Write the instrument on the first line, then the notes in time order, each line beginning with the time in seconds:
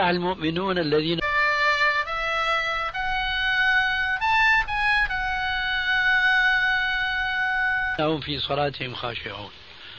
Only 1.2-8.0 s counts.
oboe
1.20 D5
2.05 E5
2.93 F#5
4.20 A5
4.67 G#5
5.09 F#5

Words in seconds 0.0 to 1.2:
المؤمنون الذين